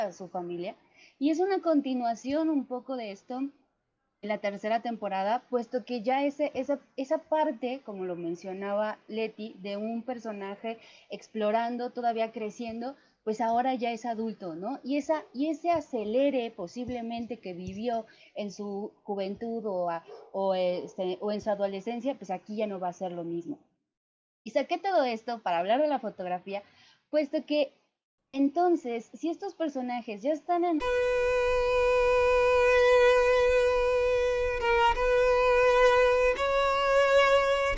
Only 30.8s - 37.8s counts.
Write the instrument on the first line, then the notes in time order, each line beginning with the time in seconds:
violin
30.80 B4
34.60 A#4
34.95 B4
36.36 C#5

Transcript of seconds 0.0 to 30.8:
a su familia. Y es una continuación un poco de esto en la tercera temporada, puesto que ya ese, esa, esa parte, como lo mencionaba Leti, de un personaje explorando, todavía creciendo, pues ahora ya es adulto, ¿no? Y, esa, y ese acelere posiblemente que vivió en su juventud o, a, o, este, o en su adolescencia, pues aquí ya no va a ser lo mismo. Y saqué todo esto para hablar de la fotografía, puesto que entonces, si estos personajes ya están en